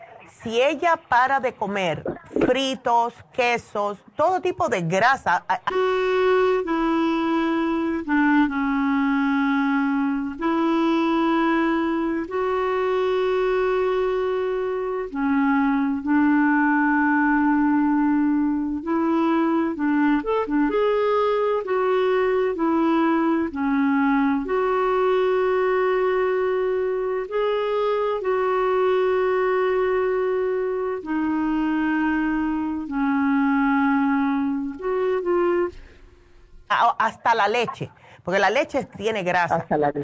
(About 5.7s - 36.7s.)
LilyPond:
\new Staff \with { instrumentName = "clarinet" } { \time 4/4 \tempo 4 = 64 fis'4 e'4. d'8 cis'4~ | cis'4 e'2 fis'4~ | fis'2 cis'4 d'4~ | d'2 e'4 d'8 a'16 d'16 |
gis'4 fis'4 e'4 cis'4 | fis'2. gis'4 | fis'2. dis'4~ | dis'4 cis'2 fis'8 f'8 | }